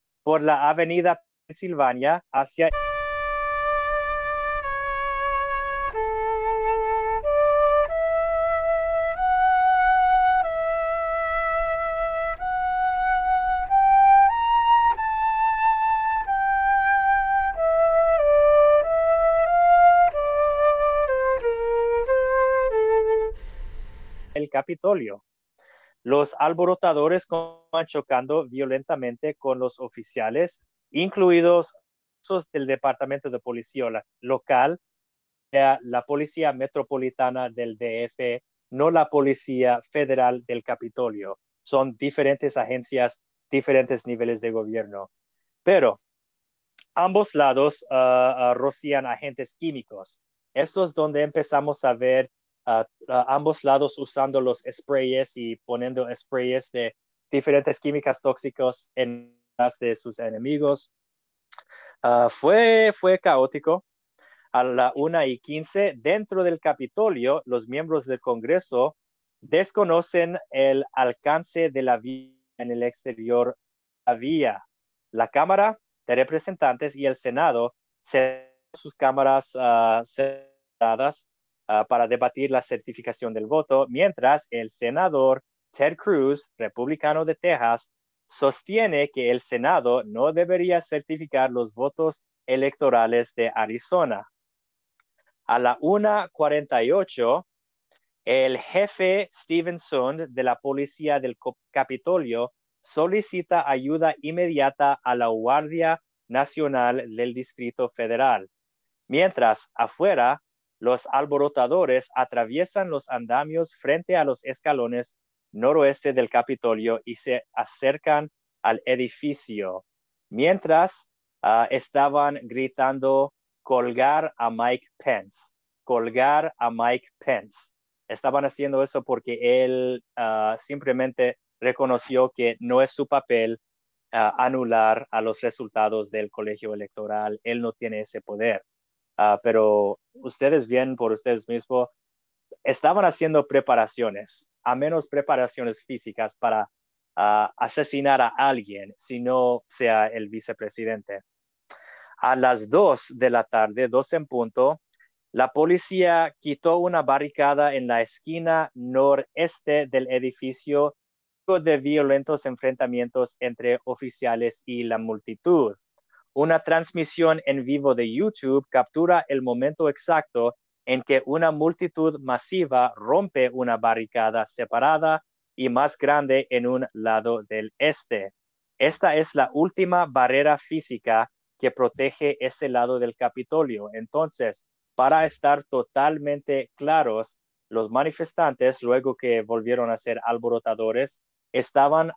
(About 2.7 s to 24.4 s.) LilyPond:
\new Staff \with { instrumentName = "flute" } { \time 4/4 \tempo 4 = 93 d''2. cis''4~ | cis''4 a'2 d''4 | e''2 fis''2 | e''2. fis''4~ |
fis''4 g''4 ais''4 a''4~ | a''4 g''2 e''4 | d''4 e''4 f''4 d''4~ | d''8 c''8 ais'4 c''4 a'4 | }